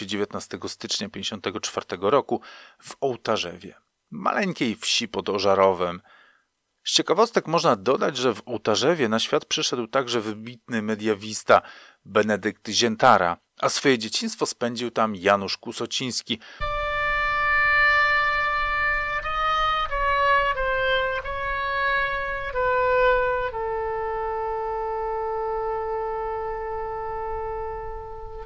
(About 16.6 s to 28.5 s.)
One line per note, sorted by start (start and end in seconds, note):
16.60 19.22 D5
19.22 19.88 D#5
19.89 20.55 C#5
20.55 21.21 C5
21.23 22.53 C#5
22.53 23.52 B4
23.52 28.45 A4